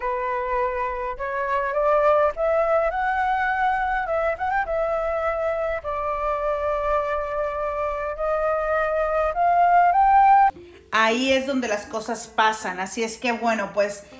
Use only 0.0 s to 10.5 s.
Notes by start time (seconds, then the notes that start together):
0.00 B4
1.17 C#5
1.73 D5
2.36 E5
2.90 F#5
4.06 E5
4.38 F#5
4.50 G5
4.65 E5
5.83 D5
8.16 D#5
9.34 F5
9.92 G5